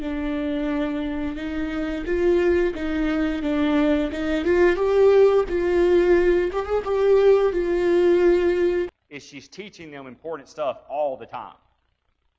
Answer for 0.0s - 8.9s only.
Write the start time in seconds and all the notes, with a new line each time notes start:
0.00 D4
1.36 D#4
2.05 F4
2.74 D#4
3.42 D4
4.12 D#4
4.44 F4
4.76 G4
5.49 F4
6.52 G4
6.65 G#4
6.84 G4
7.52 F4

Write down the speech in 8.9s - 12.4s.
is she's teaching them important stuff all the time.